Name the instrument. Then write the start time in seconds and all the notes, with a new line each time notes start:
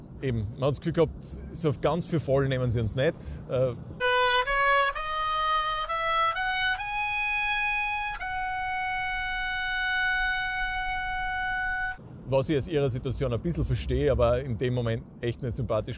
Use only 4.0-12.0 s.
oboe
4.00 B4
4.45 C#5
4.95 D#5
5.87 E5
6.34 F#5
6.77 G#5
8.19 F#5